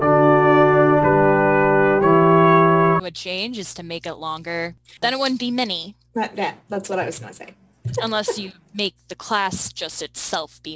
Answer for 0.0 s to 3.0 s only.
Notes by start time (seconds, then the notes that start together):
0.00 D3 D4 F#4 D5
1.01 G3 G4 B4
2.01 E3 E4 C#5